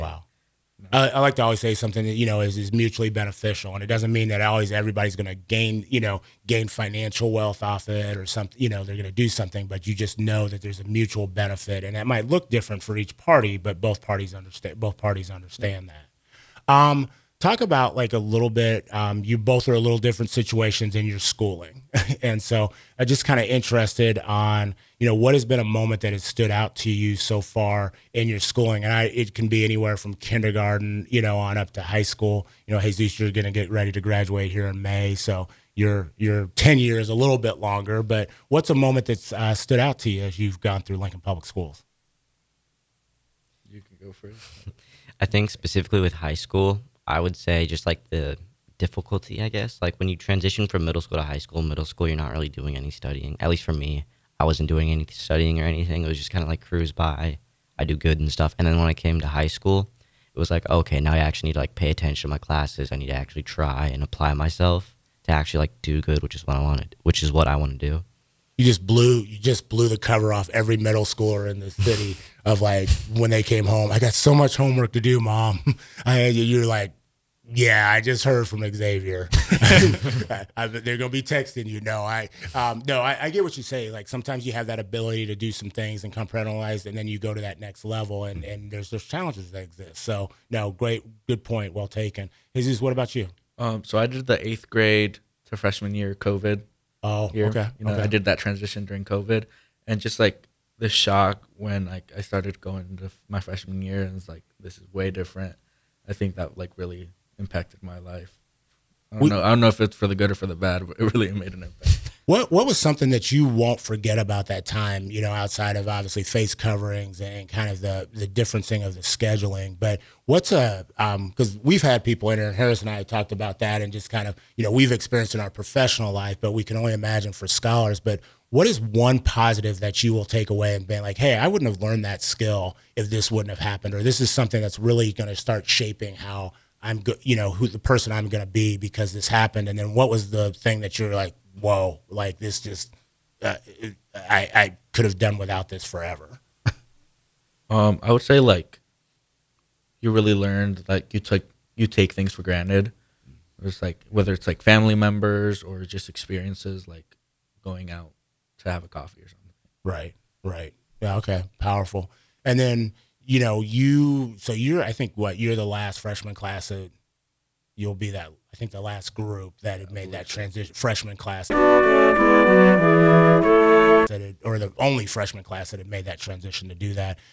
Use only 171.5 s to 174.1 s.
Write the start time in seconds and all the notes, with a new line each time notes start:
171.50 B3 D4 F#4 D5
171.83 A3 C#4
172.14 G#3 B3 E4
172.45 F#3 F#4
172.78 E3 E4 G#4
173.42 A3 A4 C#5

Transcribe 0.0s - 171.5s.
Wow. I, I, like to always say something that you know is, is mutually beneficial, and it doesn't mean that always everybody's going to gain you know gain financial wealth off it or something. You know they're going to do something, but you just know that there's a mutual benefit, and that might look different for each party, but both parties understand. Both parties understand that. Um, talk about like a little bit um, you both are a little different situations in your schooling. And so i'm just kind of interested on you know what has been a moment that has stood out to you so far in your schooling? And I, it can be anywhere from kindergarten you know on up to high school. You know jesus you're going to get ready to graduate here in may so your your tenure is a little bit longer but what's a moment that's uh, stood out to you as you've gone through lincoln public schools? You can go first. I think specifically with high school I would say just like the difficulty, I guess. Like when you transition from middle school to high school, middle school, you're not really doing any studying. At least for me, I wasn't doing any studying or anything. It was just kind of like cruise by. I do good and stuff. And then when I came to high school, it was like, okay, now I actually need to like pay attention to my classes. I need to actually try and apply myself to actually like do good, which is what I wanted, which is what I want to do. You just blew, you just blew the cover off every middle schooler in the city of like when they came home. I got so much homework to do, mom. I, you're like, yeah, I just heard from Xavier. I, I, they're gonna be texting you. No, I um, no, I, I, get what you say. Like sometimes you have that ability to do some things and compartmentalize, and then you go to that next level, and and there's those challenges that exist. So no, great, good point, well taken. Jesus, what about you? Um, so I did the eighth grade to freshman year COVID. Oh, year. okay. You know, okay. I did that transition during COVID, and just like the shock when like I started going into my freshman year, and it's like this is way different. I think that like really impacted my life. I don't we, know. I don't know if it's for the good or for the bad, but it really made an impact. What What was something that you won't forget about that time? You know, outside of obviously face coverings and kind of the the differencing of the scheduling. But what's a because um, we've had people in here, and Harris and I talked about that, and just kind of you know we've experienced in our professional life, but we can only imagine for scholars. But what is one positive that you will take away and be like, hey, I wouldn't have learned that skill if this wouldn't have happened, or this is something that's really going to start shaping how I'm good, you know, who the person I'm going to be because this happened. And then what was the thing that you're like, whoa, like this just, uh, I, I could have done without this forever. Um, I would say like you really learned like you took you take things for granted. It's like whether it's like family members or just experiences like going out to have a coffee or something. Right, right. Yeah, okay. Powerful. And then, you know, you so you're I think what, you're the last freshman class that you'll be that I think the last group that had made that transition freshman class